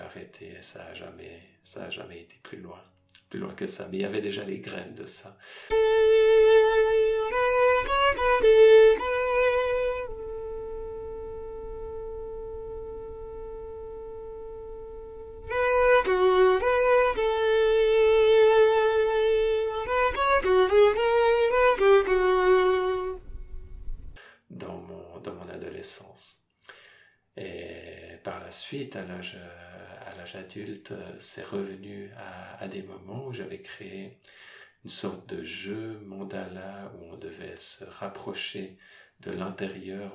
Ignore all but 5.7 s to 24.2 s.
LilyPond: \new Staff \with { instrumentName = "violin" } { \time 4/4 \tempo 4 = 110 a'2. b'4 | cis''8 b'8 a'4 b'2 | a'1~ | a'1~ |
a'2 b'4 fis'4 | b'4 a'2.~ | a'2 b'8 cis''8 fis'8 gis'8 | ais'4 b'8 g'8 fis'2 | }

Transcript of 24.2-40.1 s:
dans mon, dans mon adolescence. Et par la suite, à l'âge, à l'âge adulte, c'est revenu à, à, des moments où j'avais créé une sorte de jeu mandala où on devait se rapprocher de l'intérieur.